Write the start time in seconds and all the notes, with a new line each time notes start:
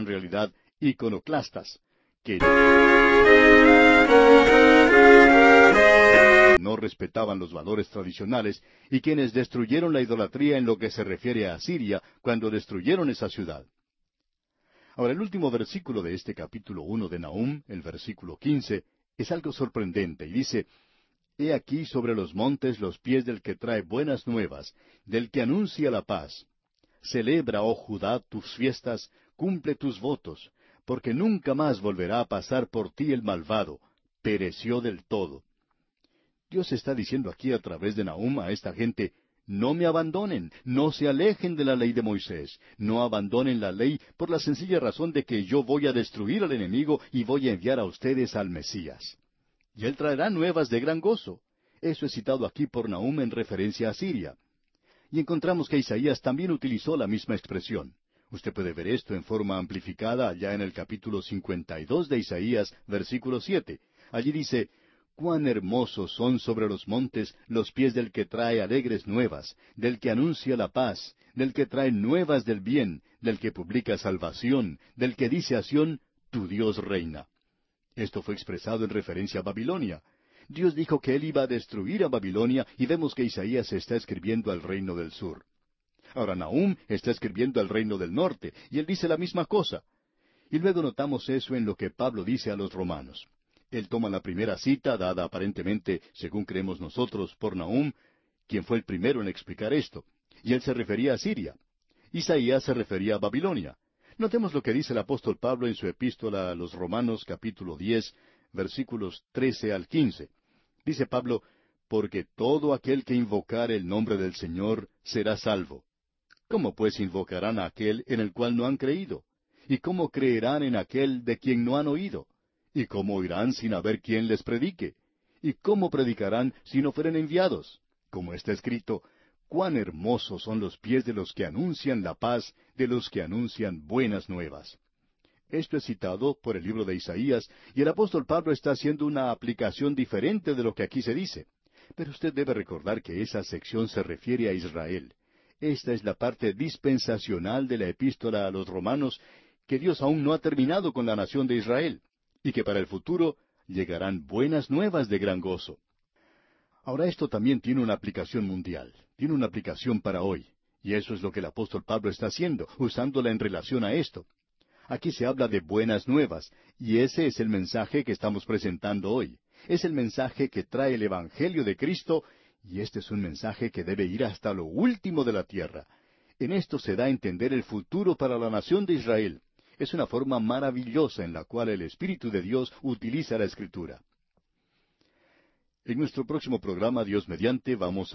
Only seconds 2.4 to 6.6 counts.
2.40 C#4 F4 G#4 C#5
3.24 C4 D#4 D#5
3.64 F5
4.05 A#3 C#4 A#4 F#5
4.49 C4 D#4
4.87 C#4 F4 G#4 F5
5.29 G4 A#4
5.71 G#3 G#4 C5 D#5
6.16 F#4